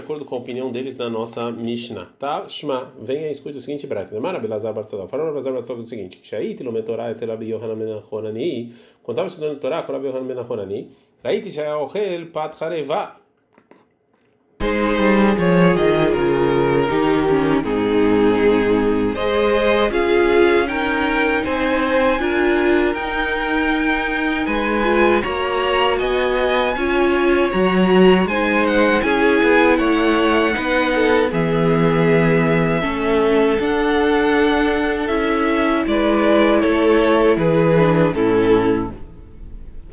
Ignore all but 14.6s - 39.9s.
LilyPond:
<<
  \new Staff \with { instrumentName = "violin" } { \time 4/4 \tempo 4 = 79 c''4 cis''8 dis''8 ais'2 | gis'2 dis''4 f''4 | g''4 gis''2 g''4~ | g''4 gis''4 ais''4 gis''4~ |
gis''4 ais''4 gis''8 fis''8 gis''4 | fis''2 e''2~ | e''4 fis''2 e''4 | d''4 cis''4 b'4 a'4 | }
  \new Staff \with { instrumentName = "violin" } { \time 4/4 gis'2. g'4 | dis'2 c''4 gis'4 | ais'4 c''4 ais'2~ | ais'4 b'4 cis''4 dis''4 |
cis''2 c''4 gis'4 | cis''4 b'8 a'8 gis'2 | a'1 | b'4 a'4 gis'4 e'4 | }
  \new Staff \with { instrumentName = "viola" } { \time 4/4 dis'4 f'2 dis'8 cis'8 | c'2 gis'4 f'4 | dis'2 f'4 dis'4~ | dis'4. f'8 fis'2 |
f'4 fis'4 dis'4 e'4~ | e'4 dis'4 b2 | cis'4 d'2 e'4~ | e'2~ e'8 d'8 cis'4 | }
  \new Staff \with { instrumentName = "cello" } { \time 4/4 gis8 g8 f8 dis8 cis4 dis4 | gis,2 gis4 cis'4~ | cis'4 c'4 d'4 dis'4~ | dis'4 gis4 ais4 b4 |
cis'4 fis4 gis4 cis'8 b8 | a4 b4 e2 | a4 d'2 cis'4 | gis4 a4 e4 a,4 | }
>>